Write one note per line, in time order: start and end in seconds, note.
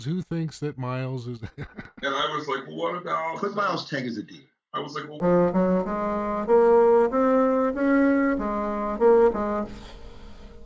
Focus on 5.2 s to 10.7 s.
5.20 5.52 F3
5.52 5.84 F#3
5.84 6.46 G#3
6.46 7.09 A#3
7.10 7.73 C4
7.74 8.37 C#4
8.38 8.98 G#3
8.98 9.30 A#3
9.33 9.64 G#3